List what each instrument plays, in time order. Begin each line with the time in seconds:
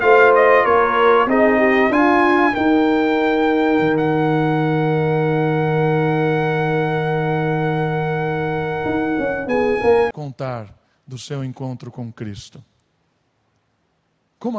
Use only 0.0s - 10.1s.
0.00 tuba A3, trombone F4, horn C5, trumpet F5
0.34 trumpet D#5
0.64 tuba A#3, horn A#4, trumpet C#5
1.26 tuba C4, trombone D#4, horn G#4, trumpet D#5
1.57 horn G4
1.89 tuba D4, horn F4, trombone F4, trumpet G#5
2.53 trombone D#4, tuba D#4, horn A#4, trumpet G5
3.79 tuba D#3
3.97 trumpet F#5
8.84 tuba D#4
9.18 tuba C#4
9.46 tuba B3, horn G#4, trumpet G#5
9.80 tuba A#3, horn A#4